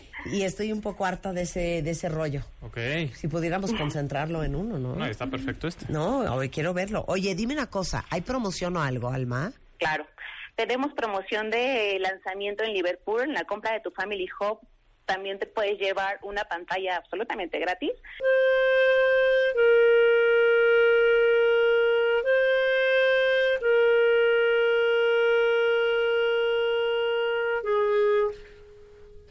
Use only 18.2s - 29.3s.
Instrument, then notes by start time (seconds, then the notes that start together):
clarinet
18.20 C5
19.54 A#4
22.23 C5
23.61 A#4
27.63 G#4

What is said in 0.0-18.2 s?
y estoy un poco harta de ese, de ese rollo. Ok. Si pudiéramos concentrarlo en uno, ¿no? No, está perfecto este. No, hoy quiero verlo. Oye, dime una cosa, ¿hay promoción o algo, Alma? Claro. Tenemos promoción de lanzamiento en Liverpool, en la compra de tu Family Hub. También te puedes llevar una pantalla absolutamente gratis,